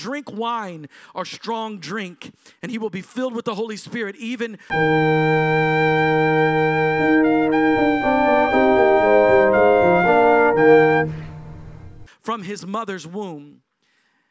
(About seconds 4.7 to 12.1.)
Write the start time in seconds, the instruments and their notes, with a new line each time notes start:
4.70 tuba D#3, trombone D#4, horn A#4, trumpet G5
6.99 tuba D#4
7.23 trumpet F5
7.51 trumpet G5
7.77 tuba D4
8.01 tuba C4, trombone D4, horn D5
8.25 tuba B3
8.51 tuba C4, trombone D#4, horn G4
8.76 tuba A#3
9.00 tuba G#3, horn C5
9.28 tuba G3
9.52 tuba G#3, trumpet F5
9.81 tuba F3
10.05 tuba A#3, trombone D4, horn A#4
10.54 tuba D#3, trombone A#3, trumpet G5